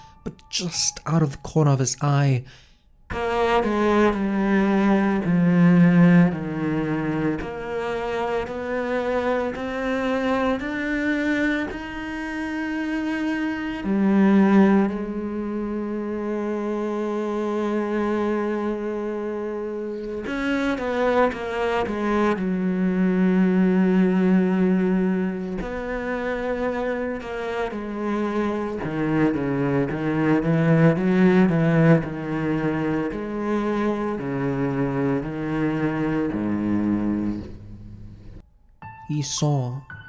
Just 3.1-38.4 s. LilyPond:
\new Staff \with { instrumentName = "cello" } { \time 4/4 \tempo 4 = 56 ais8 gis8 g4 f4 dis4 | ais4 b4 c'4 d'4 | dis'2 g4 gis4~ | gis1 |
cis'8 b8 ais8 gis8 fis2~ | fis4 b4. ais8 gis4 | dis8 cis8 dis8 e8 fis8 e8 dis4 | gis4 cis4 dis4 gis,4 | }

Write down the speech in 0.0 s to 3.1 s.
but just out of the corner of his eye,